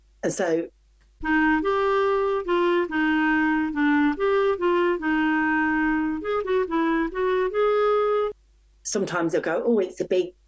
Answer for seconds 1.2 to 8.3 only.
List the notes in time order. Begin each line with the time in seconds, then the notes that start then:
1.22 D#4
1.62 G4
2.45 F4
2.88 D#4
3.73 D4
4.16 G4
4.58 F4
4.98 D#4
6.21 G#4
6.44 F#4
6.67 E4
7.11 F#4
7.50 G#4